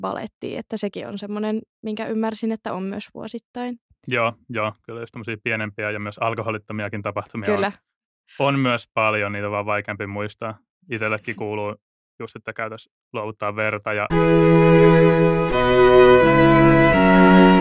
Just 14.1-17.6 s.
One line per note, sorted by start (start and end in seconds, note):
14.10 15.49 E3
14.10 15.50 E4
14.10 15.52 G#4
14.10 15.51 B4
15.50 16.21 B2
15.50 16.21 F#4
15.50 16.93 B4
15.50 16.22 D#5
16.21 16.92 C#2
16.21 16.91 E4
16.21 17.60 E5
16.92 17.60 F#3
16.92 17.60 C#4
16.92 17.60 A#4